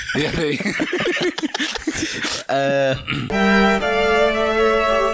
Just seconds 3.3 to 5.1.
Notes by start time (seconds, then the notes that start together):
3.30 G3 A#4 E5 G5
3.78 A3 A4 D5 F5
4.33 E5
4.56 C#5
4.89 G4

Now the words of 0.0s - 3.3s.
iya. iya. Eh